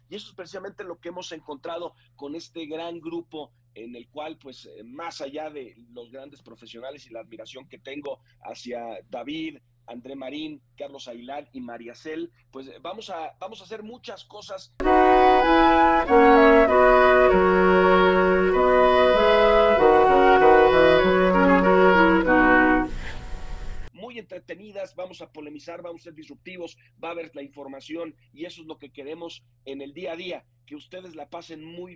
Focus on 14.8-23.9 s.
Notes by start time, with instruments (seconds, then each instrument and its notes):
14.80 bassoon D#4, clarinet F#4, oboe B4, flute F#5
15.41 clarinet E4, bassoon E4, flute G#5
16.06 bassoon A#3, clarinet C#4, oboe C#5, flute F#5
16.36 flute E5
16.67 bassoon B3, clarinet F#4, oboe B4, flute D#5
17.29 bassoon F#3, oboe A#4, flute C#5
18.52 bassoon B3, oboe B4, flute D#5
19.14 bassoon G#3, clarinet G#4, flute E5
19.77 bassoon D#3, clarinet F#4, flute F#5
20.07 bassoon C#3, oboe A#4
20.40 bassoon D#3, oboe B4
20.71 bassoon E3, flute D#5
20.98 bassoon F#3, flute C#5
21.32 clarinet C#4, oboe A#4
21.47 oboe G#4
21.61 clarinet F#4, oboe A#4
21.94 clarinet E4
22.22 bassoon B2, clarinet D#4, oboe F#4, flute B4